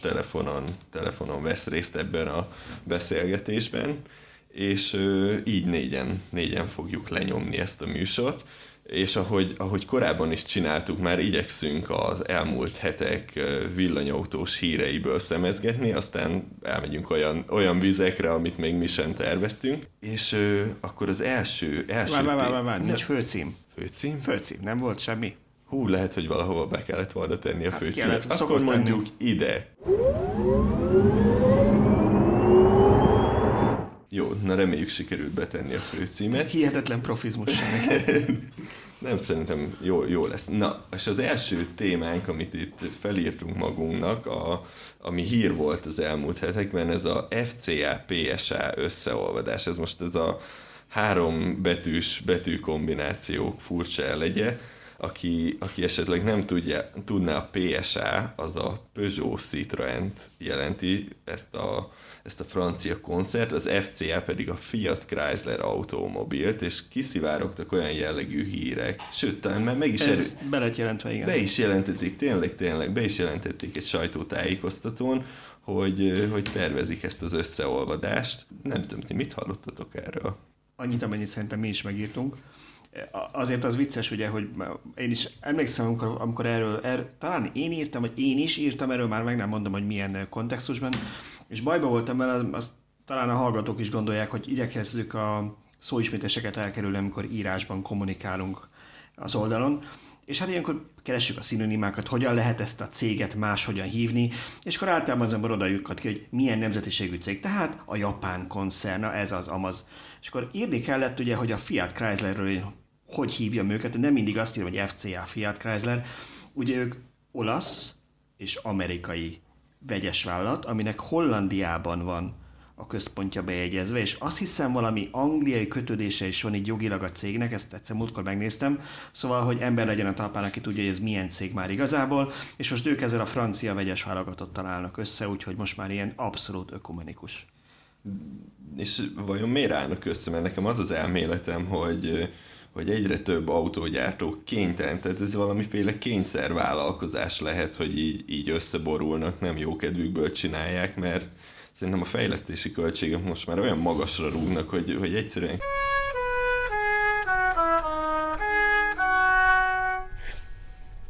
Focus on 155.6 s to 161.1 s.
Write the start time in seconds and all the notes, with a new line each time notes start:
155.60 C#5
156.14 B4
156.69 G#4
157.26 F#4
157.55 E4
157.80 D#4
158.39 G#4
158.96 F#4